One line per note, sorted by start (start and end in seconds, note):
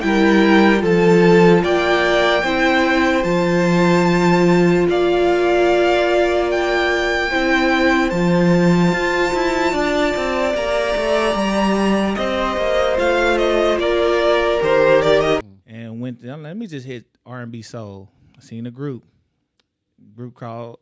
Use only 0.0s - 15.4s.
0.00 0.82 G3
0.00 0.77 E4
0.00 0.82 A#4
0.00 0.81 G5
0.77 1.63 F3
0.77 2.40 F4
0.77 1.63 A4
0.84 1.64 A5
1.63 2.42 A#3
1.63 2.44 D5
1.63 3.23 G5
2.42 3.23 C4
2.42 3.23 E4
2.42 4.87 C5
3.23 4.86 F3
3.23 7.28 F4
3.23 4.85 A5
4.89 7.32 A#3
4.89 7.29 D5
4.89 6.50 F5
6.50 8.10 G5
7.29 8.11 C4
7.29 8.12 E4
7.29 9.72 C5
8.10 8.92 F3
8.10 10.54 F4
8.10 10.53 A5
8.92 9.32 F4
9.33 9.72 E4
9.72 10.13 D4
9.72 12.15 D5
10.16 10.54 C4
10.54 10.94 A#3
10.54 12.96 G4
10.54 12.15 A#5
10.96 11.34 A3
11.34 12.15 G3
12.15 12.56 C4
12.15 13.81 C5
12.15 12.96 D#5
12.56 12.97 A#3
12.96 13.78 A3
12.96 14.59 F4
12.96 13.37 F5
13.37 13.78 D#5
13.78 14.59 A#3
13.78 15.41 A#4
13.78 14.60 D5
14.60 15.41 D#3
14.60 15.41 G4
14.60 15.02 C5
15.02 15.20 D5
15.20 15.40 D#5